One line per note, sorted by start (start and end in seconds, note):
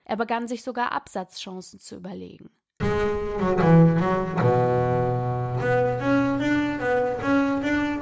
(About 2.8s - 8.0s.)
2.80 3.40 G#3
3.40 3.60 F#3
3.61 3.99 E3
3.99 4.39 F#3
4.40 5.60 B2
5.60 6.00 B3
6.00 6.39 C#4
6.39 6.79 D4
6.79 7.19 B3
7.21 7.61 C#4
7.62 8.01 D4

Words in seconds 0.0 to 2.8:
Er begann sich sogar Absatzchancen zu überlegen.